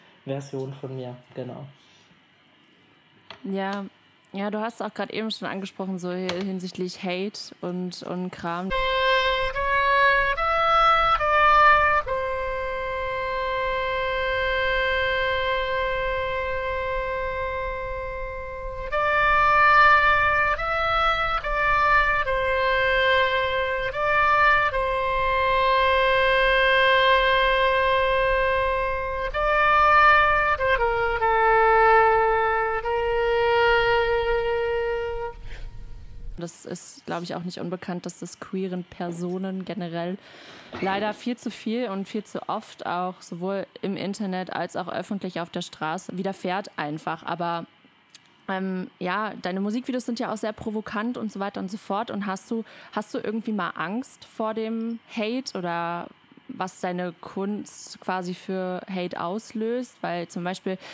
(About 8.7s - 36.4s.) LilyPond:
\new Staff \with { instrumentName = "oboe" } { \time 4/4 \tempo 4 = 72 c''4 cis''4 e''4 d''4 | c''1~ | c''1~ | c''16 d''2 e''4 d''8.~ |
d''16 c''2 d''4 c''8.~ | c''1~ | c''8. d''4. c''16 ais'8 a'4~ | a'4 ais'2. | }